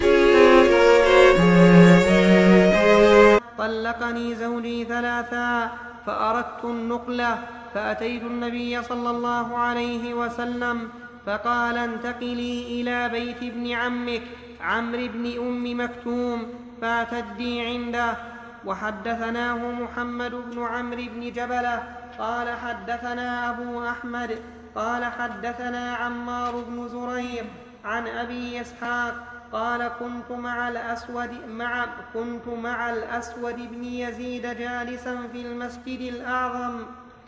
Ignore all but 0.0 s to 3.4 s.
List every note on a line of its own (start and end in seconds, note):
0.00 0.32 C#4
0.00 1.01 F4
0.00 0.68 G#4
0.00 2.06 C#5
0.32 0.66 C4
0.66 1.34 A#3
0.66 1.02 A#4
1.03 1.37 F#4
1.03 1.34 C5
1.34 2.03 F3
1.34 2.05 G#4
1.34 2.70 C#5
2.03 2.71 F#3
2.03 2.72 A#4
2.03 3.39 D#5
2.72 3.39 G#3
2.72 3.39 G#4
2.72 3.39 C5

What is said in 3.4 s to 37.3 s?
طلقني زوجي ثلاثا فأردت النقلة فأتيت النبي صلى الله عليه وسلم فقال انتقلي إلى بيت ابن عمك عمرو بن أم مكتوم فاعتدي عنده. وحدثناه محمد بن عمرو بن جبلة قال حدثنا أبو أحمد قال حدثنا عمار بن زرير عن أبي إسحاق قال كنت مع الأسود مع كنت مع الأسود بن يزيد جالسا في المسجد الأعظم.